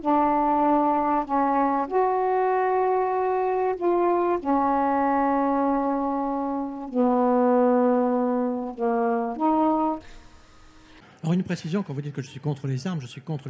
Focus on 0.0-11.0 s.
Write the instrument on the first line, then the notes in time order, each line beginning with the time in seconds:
saxophone
0.00 D4
1.24 C#4
1.87 F#4
3.76 F4
4.39 C#4
6.88 B3
8.74 A#3
9.36 D#4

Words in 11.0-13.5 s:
Alors une précision, quand vous dites que je suis contre les armes, je suis contre